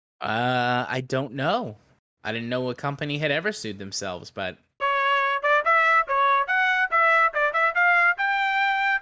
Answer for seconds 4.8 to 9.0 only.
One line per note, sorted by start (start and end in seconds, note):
4.80 5.42 C#5
5.42 5.63 D5
5.65 6.07 E5
6.07 6.47 C#5
6.47 6.89 F#5
6.90 7.33 E5
7.33 7.53 D5
7.53 7.74 E5
7.74 8.17 F5
8.17 9.02 G5